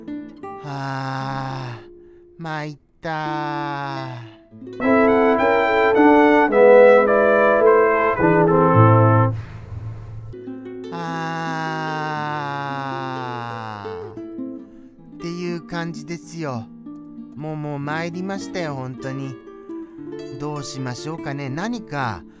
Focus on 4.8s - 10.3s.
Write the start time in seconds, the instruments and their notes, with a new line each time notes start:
4.80 tuba C4, trombone E4, horn A4, trumpet E5
5.07 trumpet F#5
5.38 tuba C#4, horn A#4, trumpet G5
5.65 horn A4
5.94 tuba D4, trombone D4, trumpet F#5
6.48 tuba G#3, trombone B3, horn B4, trumpet E5
7.06 trombone E4, trumpet D5
7.59 tuba A3
7.66 trumpet C5
7.91 horn A4
8.15 tuba E3, trombone D4, horn G#4, trumpet B4
8.47 trombone C4, trumpet A4
8.73 tuba A2, horn E4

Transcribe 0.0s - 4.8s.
はあ、参った